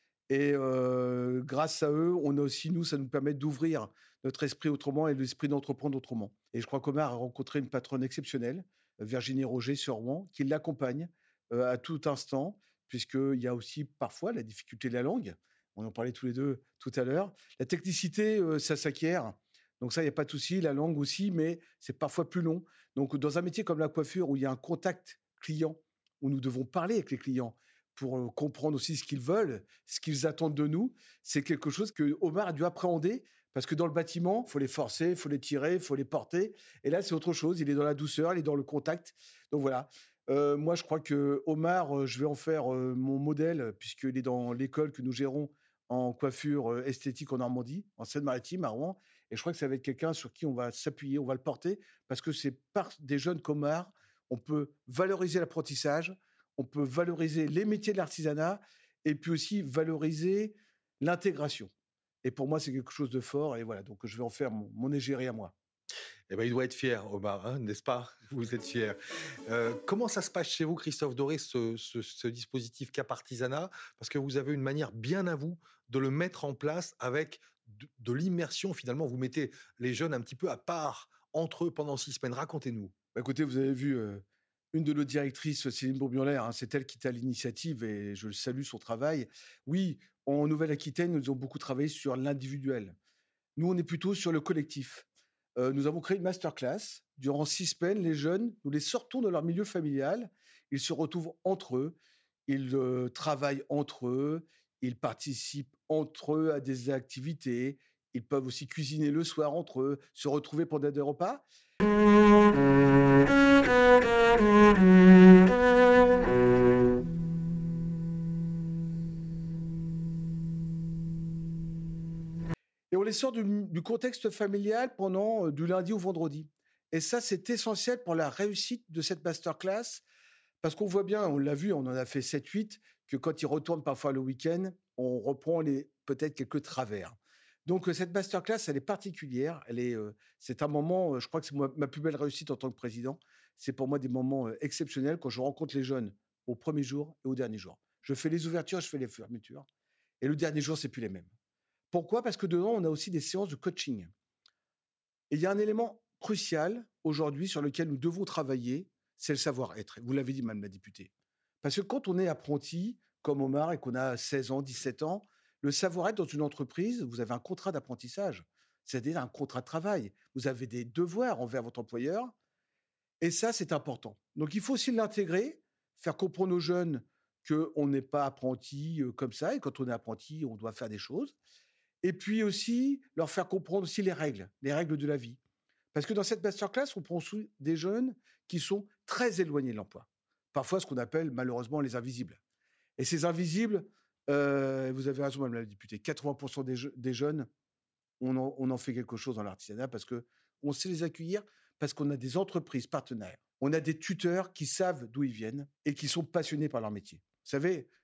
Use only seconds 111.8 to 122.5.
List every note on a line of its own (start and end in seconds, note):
111.80 112.53 G#3
112.53 113.27 C#3
113.27 113.64 C#4
113.66 114.02 B3
114.02 114.38 A#3
114.38 114.75 G#3
114.76 115.47 F#3
115.47 116.21 B3
116.26 116.99 B2
116.99 122.54 E3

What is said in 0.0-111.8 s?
Et euh, grâce à eux, on a aussi, nous, ça nous permet d'ouvrir notre esprit autrement et l'esprit d'entreprendre autrement. Et je crois qu'Omar a rencontré une patronne exceptionnelle, Virginie Roger sur Rouen, qui l'accompagne euh, à tout instant, puisqu'il y a aussi parfois la difficulté de la langue. On en parlait tous les deux tout à l'heure. La technicité, euh, ça s'acquiert. Donc ça, il n'y a pas de souci. La langue aussi, mais c'est parfois plus long. Donc dans un métier comme la coiffure, où il y a un contact client, où nous devons parler avec les clients, pour euh, comprendre aussi ce qu'ils veulent, ce qu'ils attendent de nous. C'est quelque chose que Omar a dû appréhender parce que dans le bâtiment, il faut les forcer, il faut les tirer, il faut les porter. Et là, c'est autre chose. Il est dans la douceur, il est dans le contact. Donc voilà. Euh, moi, je crois que Omar, euh, je vais en faire mon modèle puisqu'il est dans l'école que nous gérons en coiffure esthétique en Normandie, en Seine-Maritime, à Rouen. Et je crois que ça va être quelqu'un sur qui on va s'appuyer, on va le porter, parce que c'est par des jeunes comme Omar, on peut valoriser l'apprentissage, on peut valoriser les métiers de l'artisanat et puis aussi valoriser l'intégration. Et pour moi, c'est quelque chose de fort. Et voilà, donc je vais en faire mon, mon égérie à moi. Eh ben, il doit être fier, Omar, hein, n'est-ce pas? Vous êtes fier. Euh, comment ça se passe chez vous, Christophe Doré, ce, dispositif Cap Artisanat? Parce que vous avez une manière bien à vous de le mettre en place avec de, l'immersion. Finalement, vous mettez les jeunes un petit peu à part entre eux pendant six semaines. Racontez-nous. Bah, écoutez, vous avez vu, euh, une de nos directrices, Céline Bourbionnaire, hein, c'est elle qui à l'initiative et je salue son travail. Oui, en Nouvelle-Aquitaine, nous avons beaucoup travaillé sur l'individuel. Nous, on est plutôt sur le collectif. Euh, nous avons créé une masterclass. Durant six semaines, les jeunes, nous les sortons de leur milieu familial. Ils se retrouvent entre eux. Ils euh, travaillent entre eux. Ils participent entre eux à des activités. Ils peuvent aussi cuisiner le soir entre eux, se retrouver pendant des repas.